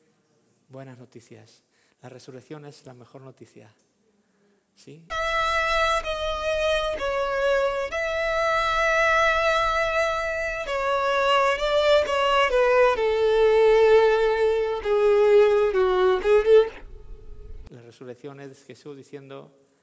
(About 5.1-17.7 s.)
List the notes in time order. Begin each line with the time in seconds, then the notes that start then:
5.10 E5
6.03 D#5
6.98 C#5
7.90 E5
10.66 C#5
11.58 D5
12.06 C#5
12.50 B4
12.96 A4
14.83 G#4
15.73 F#4
16.22 G#4
16.45 A4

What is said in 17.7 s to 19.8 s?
La resurrección es Jesús diciendo,